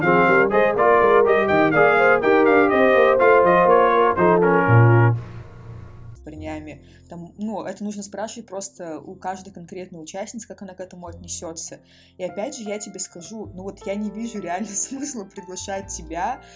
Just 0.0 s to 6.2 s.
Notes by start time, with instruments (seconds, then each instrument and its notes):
0.00 tuba F3, trombone C4, horn G#4, trumpet F5
0.27 tuba G3, horn A#4
0.49 tuba G#3, trombone G#4, horn C5, trumpet D#5
0.75 tuba A#3, trombone F4, horn A#4, trumpet D5
1.00 tuba G#3
1.24 tuba G3, trombone G4, trumpet D#5
1.46 tuba D#3, horn D#5, trumpet G5
1.71 tuba A#3, trombone G#4, horn D5, trumpet F5
1.97 horn C5
2.20 tuba D#4, trombone G4, horn A#4, trumpet G5
2.45 tuba D4, trumpet F5
2.69 tuba C4, horn C5, trumpet D#5
2.94 tuba A#3
3.19 tuba A3, trombone F4, trumpet F5
3.43 tuba F3, trumpet D#5
3.64 tuba A#3, trumpet C#5
3.93 horn A#4
4.15 tuba F3, trombone D#4, horn A4, trumpet C5
4.41 trombone C#4, trumpet A#4
4.66 tuba A#2, horn F4